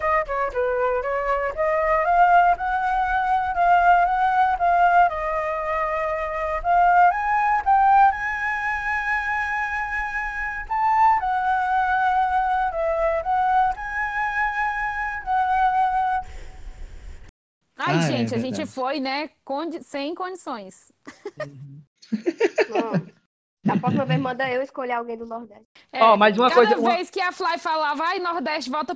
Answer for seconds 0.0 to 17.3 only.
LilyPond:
\new Staff \with { instrumentName = "flute" } { \time 4/4 \tempo 4 = 118 dis''8 cis''8 b'4 cis''4 dis''4 | f''4 fis''2 f''4 | fis''4 f''4 dis''2~ | dis''4 f''4 gis''4 g''4 |
gis''1~ | gis''4 a''4 fis''2~ | fis''4 e''4 fis''4 gis''4~ | gis''2 fis''2 | }